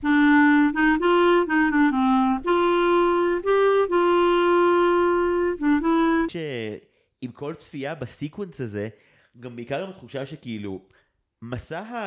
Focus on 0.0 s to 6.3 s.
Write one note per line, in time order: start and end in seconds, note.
0.02 0.73 D4
0.73 0.97 D#4
0.99 1.46 F4
1.46 1.70 D#4
1.70 1.90 D4
1.90 2.39 C4
2.44 3.41 F4
3.43 3.88 G4
3.88 5.57 F4
5.58 5.80 D4
5.80 6.28 E4